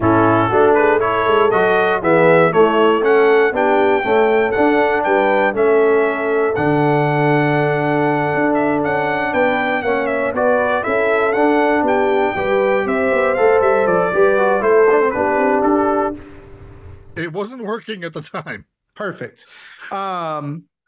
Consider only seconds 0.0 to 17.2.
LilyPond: <<
  \new Staff \with { instrumentName = "trumpet" } { \time 4/4 \tempo 4 = 119 a'4. b'8 cis''4 dis''4 | e''4 cis''4 fis''4 g''4~ | g''4 fis''4 g''4 e''4~ | e''4 fis''2.~ |
fis''4 e''8 fis''4 g''4 fis''8 | e''8 d''4 e''4 fis''4 g''8~ | g''4. e''4 f''8 e''8 d''8~ | d''4 c''4 b'4 a'4 | }
  \new Staff \with { instrumentName = "horn" } { \time 4/4 e'4 fis'8 gis'8 a'2 | gis'4 e'4 a'4 g'4 | a'2 b'4 a'4~ | a'1~ |
a'2~ a'8 b'4 cis''8~ | cis''8 b'4 a'2 g'8~ | g'8 b'4 c''2~ c''8 | b'4 a'4 g'2 | }
  \new Staff \with { instrumentName = "trombone" } { \time 4/4 cis'4 d'4 e'4 fis'4 | b4 a4 cis'4 d'4 | a4 d'2 cis'4~ | cis'4 d'2.~ |
d'2.~ d'8 cis'8~ | cis'8 fis'4 e'4 d'4.~ | d'8 g'2 a'4. | g'8 fis'8 e'8 d'16 c'16 d'2 | }
  \new Staff \with { instrumentName = "tuba" } { \time 4/4 a,4 a4. gis8 fis4 | e4 a2 b4 | cis'4 d'4 g4 a4~ | a4 d2.~ |
d8 d'4 cis'4 b4 ais8~ | ais8 b4 cis'4 d'4 b8~ | b8 g4 c'8 b8 a8 g8 f8 | g4 a4 b8 c'8 d'4 | }
>>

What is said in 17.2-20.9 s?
it wasn't working at the time. Perfect. Um,